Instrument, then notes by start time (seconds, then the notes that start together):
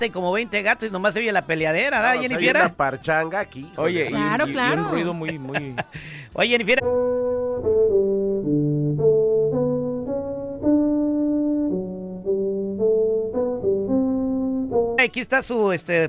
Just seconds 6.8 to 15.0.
tuba
6.80 B3
7.63 A3
7.89 G3
8.43 D3
8.98 A3
9.51 B3
10.06 C#4
10.62 D4
11.70 F#3
12.24 G3
12.78 A3
13.33 B3
13.62 G3
13.87 C4
14.71 A#3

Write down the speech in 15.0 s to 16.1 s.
aquí está su este